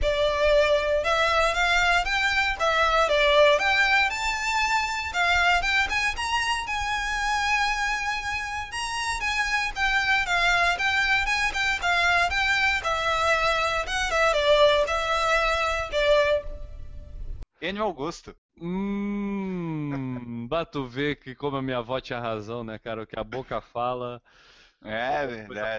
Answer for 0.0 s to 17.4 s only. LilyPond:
\new Staff \with { instrumentName = "violin" } { \time 4/4 \tempo 4 = 117 d''2 e''4 f''4 | g''4 e''4 d''4 g''4 | a''2 f''4 g''8 gis''8 | ais''4 gis''2.~ |
gis''4 ais''4 gis''4 g''4 | f''4 g''4 gis''8 g''8 f''4 | g''4 e''2 fis''8 e''8 | d''4 e''2 d''4 | }